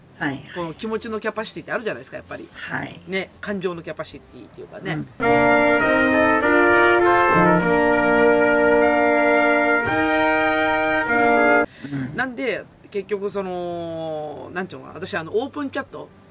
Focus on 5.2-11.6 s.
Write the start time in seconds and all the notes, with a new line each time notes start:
5.20 A#3 D4 A#4 F5
5.80 C4 D#4 D#5
6.12 A4
6.41 D4 F4 A#4 D5
6.71 D#4
6.99 F4 A4 C5
7.32 F3 D#4
7.45 A#4
7.59 A#3 D4 A#4
8.80 F5
9.86 D#4 G5
11.06 A#3 D4 F5
11.36 G#4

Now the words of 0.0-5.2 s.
はいこの気持ちのキャパシティってあるじゃないですか、やっぱり。はいね。感情のキャパシティっていうかね。う